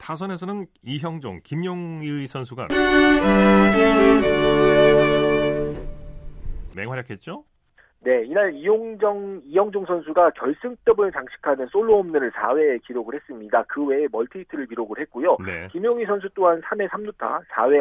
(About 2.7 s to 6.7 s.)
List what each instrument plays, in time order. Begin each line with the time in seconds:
2.70 viola D4, cello D4, violin F#4 F#5
3.20 cello G3, violin B4 E5
3.72 cello A3, viola C#4, violin A4
3.97 violin G4
4.19 cello D3, viola A3, violin F#4 D5